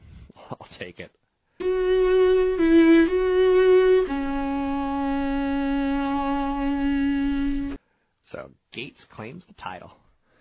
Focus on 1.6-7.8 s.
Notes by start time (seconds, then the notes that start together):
1.60 F#4
2.58 E4
3.06 F#4
4.07 C#4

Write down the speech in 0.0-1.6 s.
I'll take it.